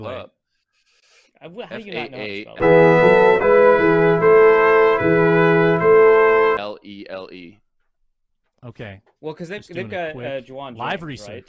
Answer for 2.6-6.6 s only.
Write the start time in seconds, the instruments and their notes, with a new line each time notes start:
2.60 tuba E3, trombone B3, horn G#4, trumpet E5
3.00 tuba F#3, horn A4
3.40 tuba G#3, trombone E4, trumpet B4, horn B4
3.79 tuba E3, horn G#4
4.19 tuba A3, horn A4, trumpet C5
4.98 tuba E3, horn G#4, trumpet B4
5.79 tuba A3, horn A4, trumpet C5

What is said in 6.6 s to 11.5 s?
L E L E. Okay. Well, because they've, they've got uh, quick Juwan live Jones, right?